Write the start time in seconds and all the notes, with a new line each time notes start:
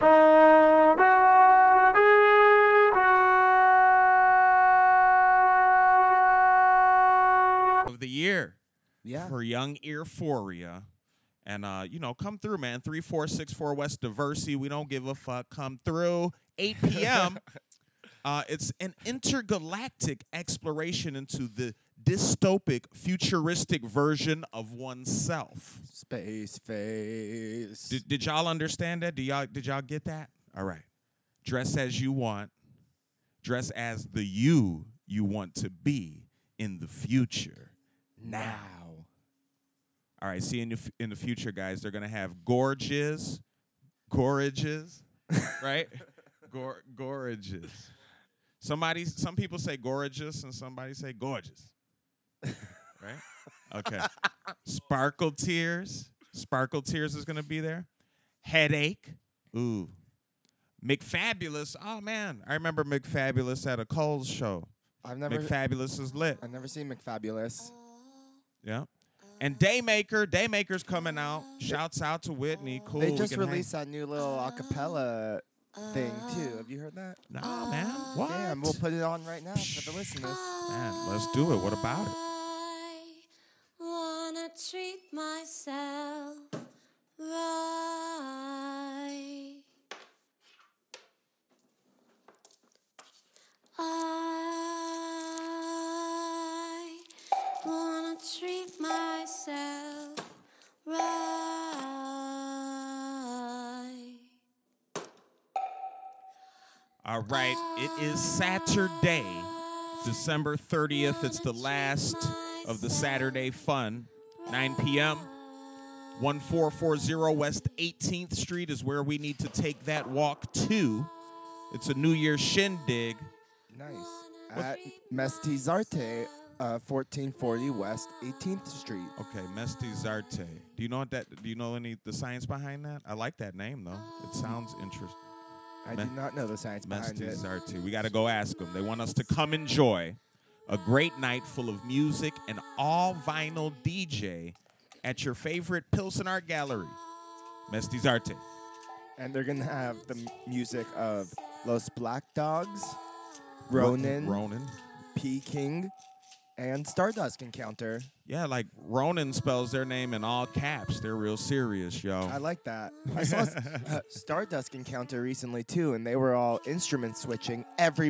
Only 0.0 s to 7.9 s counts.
0.01 D#4
0.97 F#4
1.94 G#4
2.94 F#4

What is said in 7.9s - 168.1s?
of the year? Yeah. for Young Earphoria. And uh, you know, come through, man. Three four six four West Diversey. We don't give a fuck. Come through. 8 p.m. uh, it's an intergalactic exploration into the dystopic, futuristic version of oneself. Space face. Did, did y'all understand that? Did y'all did y'all get that? All right. Dress as you want. Dress as the you you want to be in the future. now. All right, see in the, f- in the future, guys, they're gonna have gorges, gorges, right? Gor- gorges. Somebody, some people say gorgeous, and somebody say gorgeous, right? Okay. Sparkle tears, sparkle tears is gonna be there. Headache, ooh. McFabulous, oh man, I remember McFabulous at a Coles show. I've never McFabulous is lit. I've never seen McFabulous. Yeah. And Daymaker, Daymaker's coming out. Shouts out to Whitney. Cool. they we just can hang- released that new little acapella thing too. Have you heard that? Nah, man. What? Damn, we'll put it on right now for the listeners. Man, let's do it. What about it? I wanna treat myself right. I All right. It is Saturday, December 30th. It's the last of the Saturday fun. 9 p.m. 1440 West 18th Street is where we need to take that walk to. It's a New Year's shindig. Nice. At Mestizarte, uh, 1440 West 18th Street. Okay, Mestizarte. Do you know what that? Do you know any the science behind that? I like that name though. It sounds interesting. I Me- do not know the science behind it. Mestizarte. We got to go ask them. They want us to come enjoy a great night full of music and all vinyl DJ at your favorite Pilsen Art Gallery. Mestizarte. and they're gonna have the m- music of Los Black Dogs, Ronan, Ronan. P King, and Stardust Encounter. Yeah, like Ronan spells their name in all caps. They're real serious, yo. I like that. I saw uh, Stardust Encounter recently too, and they were all instrument switching. Every